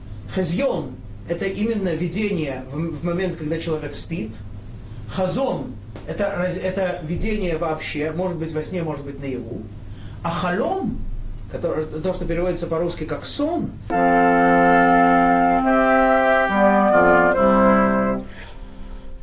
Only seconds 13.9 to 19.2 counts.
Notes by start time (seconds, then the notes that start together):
13.90 F3 C4 A4 F5
15.62 C4 G4 E5
16.48 G3 B3 D5
16.90 F2 F4
17.33 C3 G3 E4 C5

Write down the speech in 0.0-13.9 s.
Хезьон– это именно видение в момент, когда человек спит. Хазон– это, это видение вообще, может быть во сне, может быть наяву. А халом, который, то, что переводится по-русски как сон,